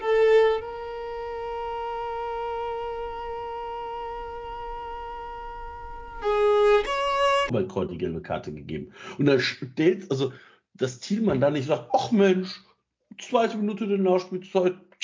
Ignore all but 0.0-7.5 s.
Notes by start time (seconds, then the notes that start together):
0.00 A4
0.61 A#4
6.22 G#4
6.86 C#5